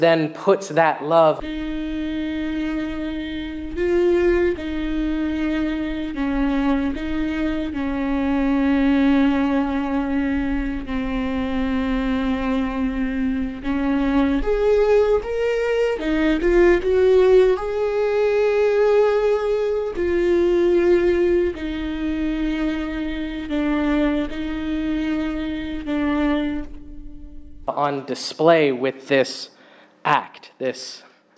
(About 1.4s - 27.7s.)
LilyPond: \new Staff \with { instrumentName = "viola" } { \time 4/4 \tempo 4 = 76 dis'2. f'4 | dis'2 cis'4 dis'4 | cis'1 | c'2.~ c'8 cis'8~ |
cis'8 gis'4 ais'4 dis'8 f'8 fis'8~ | fis'8 gis'2. f'8~ | f'4. dis'2~ dis'8 | d'4 dis'2 d'4 | }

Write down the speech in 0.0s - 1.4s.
then puts that love